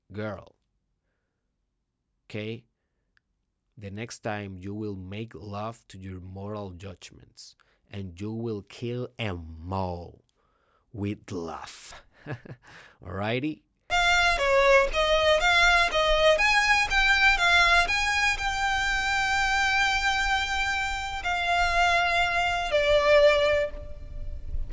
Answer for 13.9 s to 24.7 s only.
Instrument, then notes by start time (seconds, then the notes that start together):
violin
13.90 F5
14.38 C#5
14.93 D#5
15.40 F5
15.92 D#5
16.38 G#5
16.90 G5
17.37 F5
17.87 G#5
18.37 G5
21.23 F5
22.71 D5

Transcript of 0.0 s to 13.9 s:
girl. Okay? The next time you will make love to your moral judgments and you will kill them all with love. Alrighty?